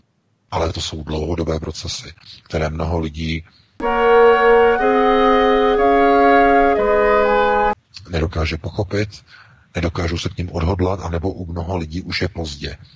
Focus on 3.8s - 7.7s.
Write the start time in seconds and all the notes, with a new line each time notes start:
3.80 A#3 A#4 C#5 F#5
4.78 C4 G#4 D#5
5.77 C#4 C#5 F5
6.75 G#3 B4 D#5
7.24 G#5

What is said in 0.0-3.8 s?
Ale to jsou dlouhodobé procesy, které mnoho lidí